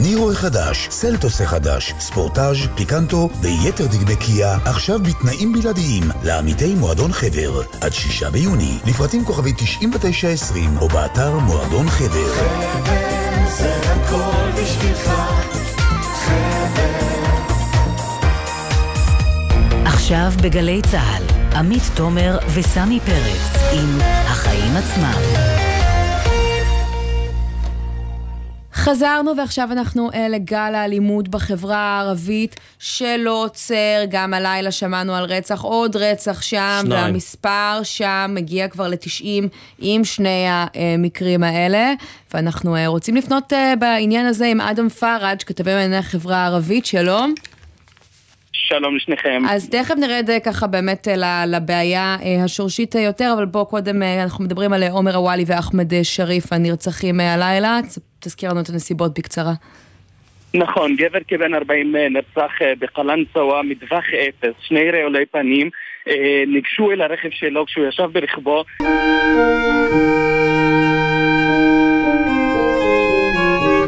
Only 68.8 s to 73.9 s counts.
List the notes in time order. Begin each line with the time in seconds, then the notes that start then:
68.80 D#4 A#4 G5
69.34 A#3 F5
69.65 D4
69.86 D#3 D#4 G5
71.48 D#4
72.04 D4
72.26 C4 C5
72.54 A#3
72.80 G#3 G#5
73.09 G3
73.32 F3 F4 C#5
73.60 D#3 G4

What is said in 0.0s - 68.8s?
נירו החדש, סלטוס החדש, ספורטאז', פיקנטו ויתר דגמי קיה, עכשיו בתנאים בלעדיים לעמיתי מועדון חבר. עד שישה ביוני, לפרטים כוכבי 9920 או באתר מועדון חבר. חבר זה הכל בשבילך, חבר. עכשיו בגלי צה"ל, עמית תומר וסמי פרץ עם החיים עצמם. חזרנו ועכשיו אנחנו אה, לגל האלימות בחברה הערבית שלא עוצר, גם הלילה שמענו על רצח, עוד רצח שם, שניים. והמספר שם מגיע כבר ל-90 עם שני המקרים האלה, ואנחנו אה, רוצים לפנות אה, בעניין הזה עם אדם פראג', כתבי מענייני החברה הערבית, שלום. שלום לשניכם. אז תכף נרד ככה באמת אה, לבעיה אה, השורשית אה, יותר, אבל בואו קודם אנחנו מדברים על עומר אוואלי ואחמד שריף הנרצחים הלילה, תזכיר לנו את הנסיבות בקצרה. נכון, גבר כבן 40 נרצח בקלנסווה מטווח אפס, שני רעולי פנים ניגשו אל הרכב שלו כשהוא ישב ברכבו